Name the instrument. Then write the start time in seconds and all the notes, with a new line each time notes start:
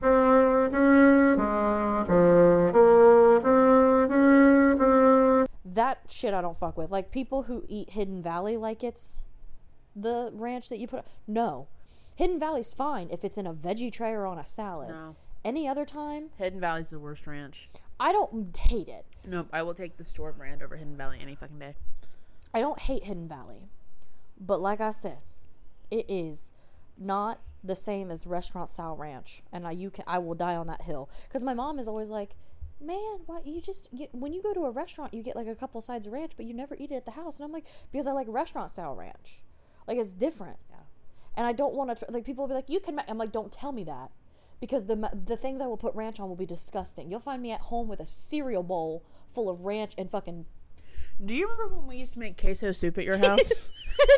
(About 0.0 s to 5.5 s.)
bassoon
0.02 C4
0.71 C#4
1.36 G#3
2.08 F3
2.72 A#3
3.43 C4
4.08 C#4
4.78 C4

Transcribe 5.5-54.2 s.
That shit I don't fuck with. Like people who eat Hidden Valley like it's the ranch that you put. No. Hidden Valley's fine if it's in a veggie tray or on a salad. No. Any other time, Hidden Valley's the worst ranch. I don't hate it. Nope, I will take the store brand over Hidden Valley any fucking day. I don't hate Hidden Valley, but like I said, it is not the same as restaurant style ranch, and I you can I will die on that hill because my mom is always like, "Man, why you just you, when you go to a restaurant you get like a couple sides of ranch, but you never eat it at the house?" And I'm like, "Because I like restaurant style ranch, like it's different." Yeah. And I don't want to like people will be like, "You can." I'm like, "Don't tell me that." Because the the things I will put ranch on will be disgusting. You'll find me at home with a cereal bowl full of ranch and fucking Do you remember when we used to make queso soup at your house?